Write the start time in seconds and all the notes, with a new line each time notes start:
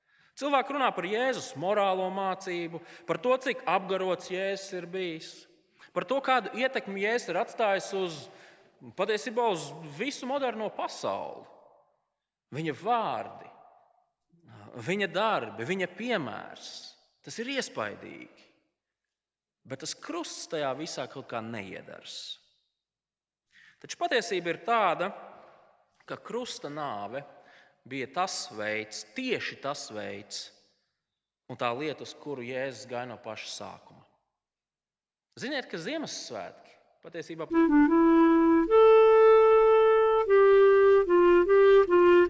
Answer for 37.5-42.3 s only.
37.50 E4
37.68 D4
37.87 E4
38.67 A4
40.26 G4
41.05 F4
41.45 G4
41.87 F4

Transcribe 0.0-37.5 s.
Cilvēki runā par Jēzus morālo mācību, par to, cik apgarots Jēzus ir bijis, par to, kādu ietekmi Jēzus ir atstājis uz patiesībā uz visu moderno pasauli. Viņa vārdi, viņa darbi, viņa piemērs, tas ir iespaidīgi. Bet tas krusts tajā visā kaut kā neiedars. Taču patiesība ir tāda, ka krusta nāve bija tas veids, tieši tas veids, un tā lieta, uz kuru Jēzus gāja no paša sākuma. Ziniet, ka Ziemassvētki patiesībā